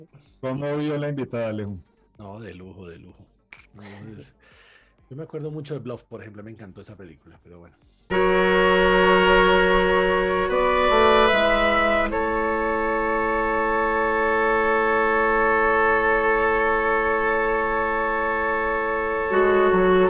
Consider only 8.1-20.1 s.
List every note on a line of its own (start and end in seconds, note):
8.10 10.49 F#3
8.10 11.29 F#4
8.10 10.49 A#4
8.10 10.51 C#5
10.49 10.89 B3
10.49 12.09 B4
10.49 11.27 D5
10.89 11.29 A3
11.27 12.10 G#3
11.27 19.29 E4
11.27 12.07 E5
12.10 19.31 A3
12.10 20.09 A4
12.10 20.09 C#5
19.30 19.71 G#3
19.30 20.09 F#4
19.72 20.09 F#3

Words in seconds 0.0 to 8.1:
¿Cómo vio la invitada, Alejo? No, de lujo, de lujo. yo me acuerdo mucho de Bluff, por ejemplo, me encantó esa película, pero bueno.